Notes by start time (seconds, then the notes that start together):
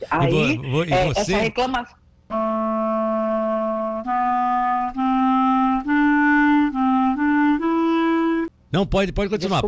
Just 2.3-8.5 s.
2.30 A3
4.04 B3
4.94 C4
5.85 D4
6.71 C4
7.15 D4
7.59 E4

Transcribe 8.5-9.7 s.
não, pode, pode continuar, Desculpa.